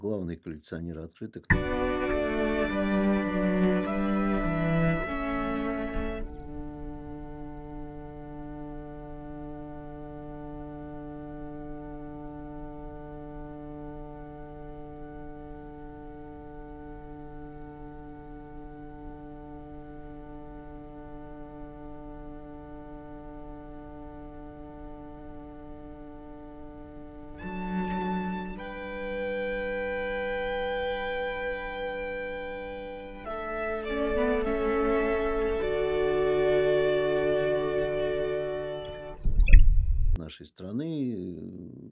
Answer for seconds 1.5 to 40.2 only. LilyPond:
<<
  \new Staff \with { instrumentName = "violin" } { \time 4/4 \tempo 4 = 51 d''2 e''2 | fis''1~ | fis''1~ | fis''1~ |
fis''1~ | fis''2 a''4 g''4~ | g''2. e''8 d''8 | e''4 d''2. | }
  \new Staff \with { instrumentName = "violin" } { \time 4/4 fis'4 b'2 a'4~ | a'1~ | a'1~ | a'1~ |
a'1~ | a'2. b'4~ | b'2. a'4~ | a'1 | }
  \new Staff \with { instrumentName = "viola" } { \time 4/4 d'2. cis'4 | d'1~ | d'1~ | d'1~ |
d'1~ | d'1~ | d'2.~ d'8 cis'16 b16 | cis'4 fis'2. | }
  \new Staff \with { instrumentName = "cello" } { \time 4/4 b8 a8 g8 fis8 g8 e8 a4 | d1~ | d1~ | d1~ |
d1~ | d2 fis4 g4~ | g2. a4~ | a4 d2. | }
>>